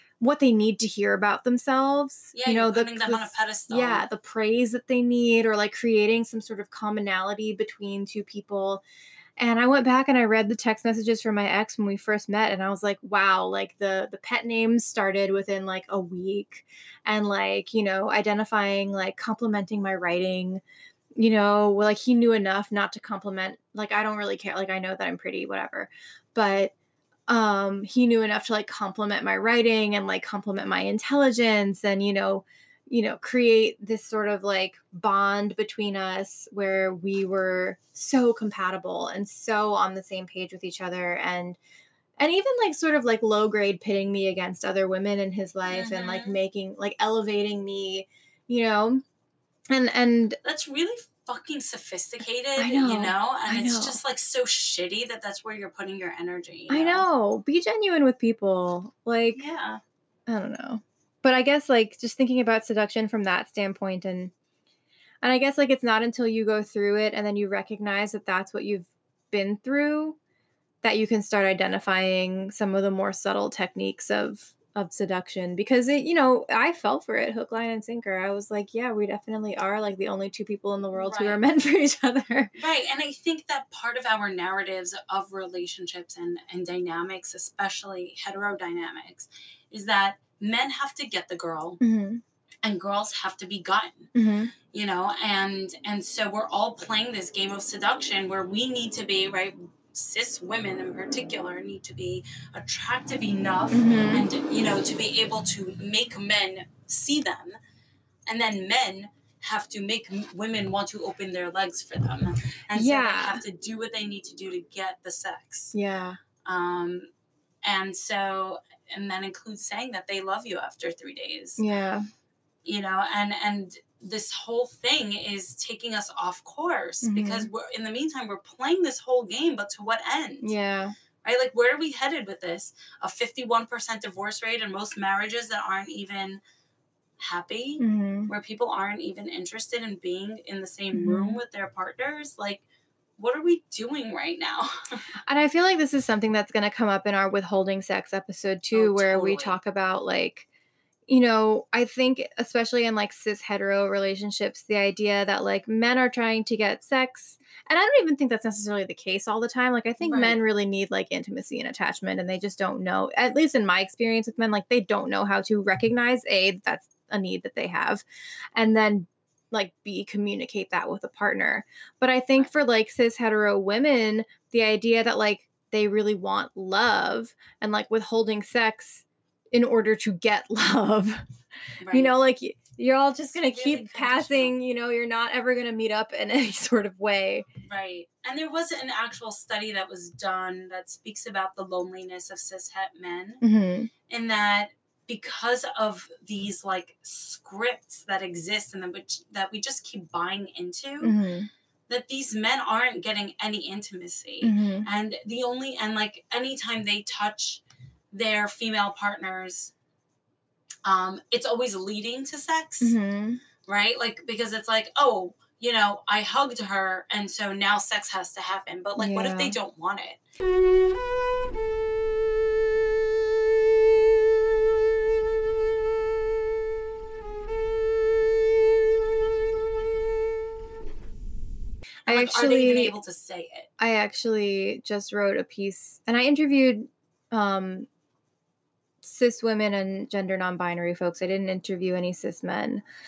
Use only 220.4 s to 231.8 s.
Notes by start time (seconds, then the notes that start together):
220.40 F#4
220.94 B4
221.53 A4
227.21 G#4
227.47 A4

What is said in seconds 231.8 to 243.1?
I Like, are they even actually- able to say it? I actually just wrote a piece and I interviewed um, cis women and gender non binary folks. I didn't interview any cis men,